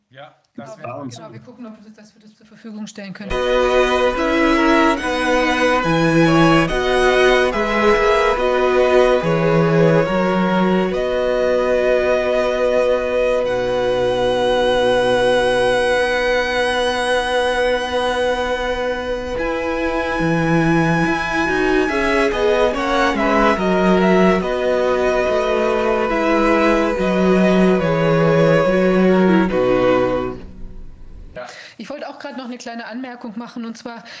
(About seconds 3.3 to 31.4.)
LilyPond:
<<
  \new Staff \with { instrumentName = "violin" } { \time 4/4 \tempo 4 = 71 dis''4 e''4 fis''4 gis''4 | fis''4 e''4 dis''4 cis''4~ | cis''4 dis''2. | fis''1~ |
fis''2. gis''4~ | gis''2. fis''8 e''8 | dis''8 e''8 dis''2 e''4 | dis''4 cis''2 b'4 | }
  \new Staff \with { instrumentName = "violin" } { \time 4/4 b'4. ais'8 b'4. cis''8 | dis''4 b'2. | ais'4 b'2.~ | b'1~ |
b'1~ | b'2 e''8 dis''8 cis''8 b'8 | ais'4 b'2.~ | b'2~ b'8 ais'8 fis'4 | }
  \new Staff \with { instrumentName = "viola" } { \time 4/4 fis'4 e'4 dis'4 e'4 | fis'4 gis'4 fis'4 gis'4 | fis'1 | dis'1~ |
dis'2. e'4~ | e'4. fis'8 gis'4 cis'4 | fis'2. e'4 | fis'4 gis'4 fis'8. e'16 dis'4 | }
  \new Staff \with { instrumentName = "cello" } { \time 4/4 b4 cis'4 b4 e4 | b4 gis8 ais8 b4 e4 | fis4 b2. | b,2. b4~ |
b2. e'4 | e4 e'8 dis'8 cis'8 b8 ais8 gis8 | fis4 b4 a4 gis4 | fis4 e4 fis4 b,4 | }
>>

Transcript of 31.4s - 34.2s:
Ja. Ich wollte auch gerade noch eine kleine Anmerkung machen und zwar,